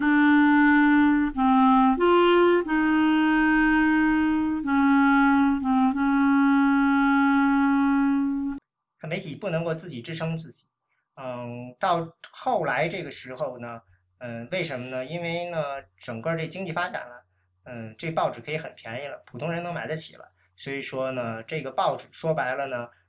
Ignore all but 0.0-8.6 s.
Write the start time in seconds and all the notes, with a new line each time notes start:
0.00 D4
1.34 C4
1.97 F4
2.65 D#4
4.63 C#4
5.60 C4
5.93 C#4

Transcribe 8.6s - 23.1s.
媒体不能够自己支撑自己。嗯，到后来这个时候呢，嗯，为什么呢？因为呢，整个这经济发展了，嗯，这报纸可以很便宜了，普通人能买得起了。所以说呢，这个报纸说白了呢，